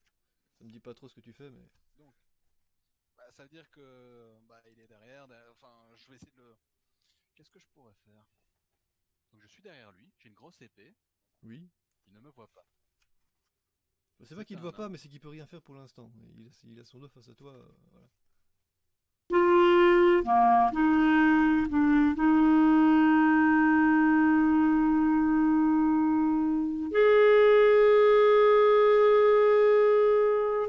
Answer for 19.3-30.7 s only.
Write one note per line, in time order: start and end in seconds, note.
19.30 20.23 F4
20.23 20.71 A#3
20.71 21.66 D#4
21.68 22.15 D4
22.15 26.91 D#4
26.91 30.69 G#4